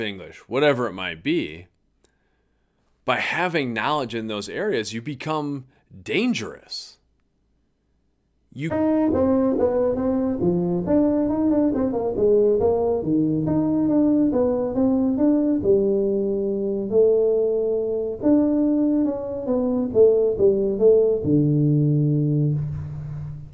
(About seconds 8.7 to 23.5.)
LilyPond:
\new Staff \with { instrumentName = "tuba" } { \time 4/4 \tempo 4 = 139 dis'4 c'4 b4 c'4 | f4 d'4 dis'8 d'8 c'8 ais8 | gis4 ais4 dis4 dis'4 | d'4 b4 c'4 d'4 |
g2. a4~ | a2 d'2 | cis'4 b4 a4 g4 | a4 d2. | }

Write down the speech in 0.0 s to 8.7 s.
English, whatever it might be, by having knowledge in those areas, you become dangerous. You